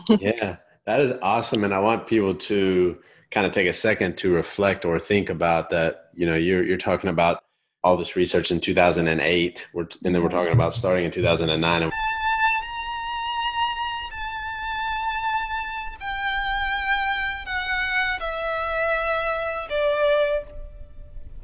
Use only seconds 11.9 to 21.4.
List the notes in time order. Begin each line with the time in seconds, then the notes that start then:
11.90 A5
12.61 A#5
14.10 A5
16.00 G5
17.45 F#5
18.19 E5
19.69 D5